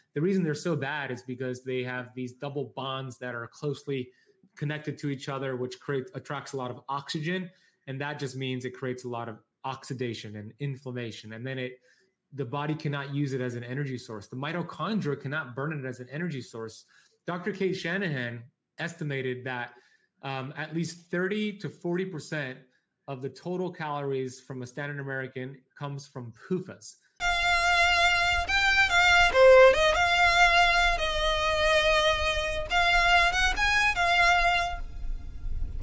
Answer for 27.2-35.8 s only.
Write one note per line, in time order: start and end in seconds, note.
27.20 28.47 F5
28.47 28.89 G5
28.89 29.31 F5
29.32 29.73 C5
29.73 29.94 D#5
29.94 30.97 F5
30.97 32.66 D#5
32.70 33.32 F5
33.32 33.53 F#5
33.56 33.95 G#5
33.95 34.79 F5